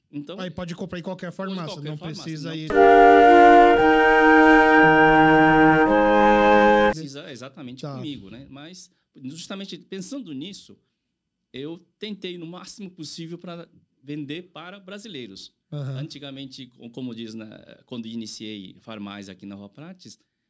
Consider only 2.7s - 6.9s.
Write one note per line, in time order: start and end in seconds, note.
2.70 3.75 D4
2.70 3.23 G4
2.70 5.86 A#4
2.70 3.76 F5
3.24 3.75 F4
3.75 6.91 D#4
3.75 4.83 D#4
3.75 5.86 G5
4.83 5.87 D#3
5.86 6.92 G#3
5.86 6.91 C5
5.86 6.92 G#5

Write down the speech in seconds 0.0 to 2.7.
Então, Aí pode comprar em qualquer farmácia, qualquer não farmácia, precisa não ir.